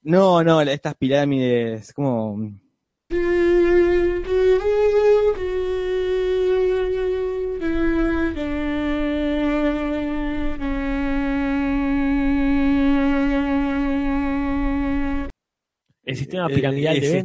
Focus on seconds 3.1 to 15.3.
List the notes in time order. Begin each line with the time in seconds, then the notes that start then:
3.11 F4
4.25 F#4
4.59 G#4
5.35 F#4
7.60 E4
8.35 D4
10.58 C#4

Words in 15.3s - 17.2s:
El sistema el- piramidal el de venta.